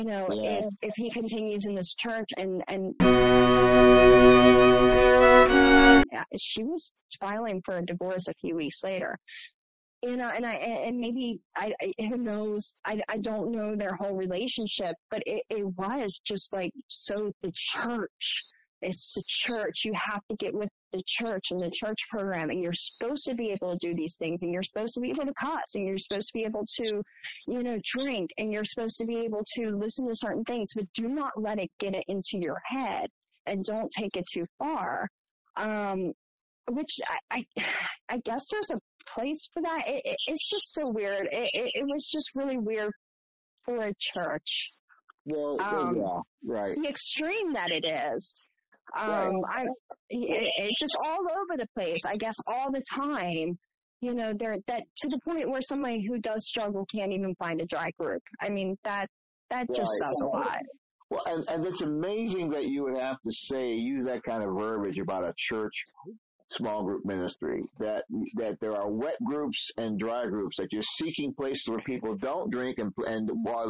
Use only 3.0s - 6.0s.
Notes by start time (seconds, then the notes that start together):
3.00 B2 B3 F#4 D#5
4.93 B3
5.20 E5
5.46 A#3 C#4 F#5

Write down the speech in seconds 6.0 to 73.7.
uh, she was filing for a divorce a few weeks later you uh, know, and I, and maybe I, I who knows, I, I don't know their whole relationship, but it, it was just like, so the church, it's the church. You have to get with the church and the church program and you're supposed to be able to do these things and you're supposed to be able to cuss and you're supposed to be able to, you know, drink and you're supposed to be able to listen to certain things, but do not let it get it into your head and don't take it too far. Um, which I, I, I guess there's a place for that. It, it, it's just so weird. It, it, was just really weird for a church. Well, um, yeah, right. The extreme that it is. Um, right. I, it, it's just all over the place. I guess all the time. You know, they're that to the point where somebody who does struggle can't even find a dry group. I mean, that that just right. says a lot. Well, and, and it's amazing that you would have to say, use that kind of verbiage about a church small group ministry, that, that there are wet groups and dry groups, that you're seeking places where people don't drink and, and while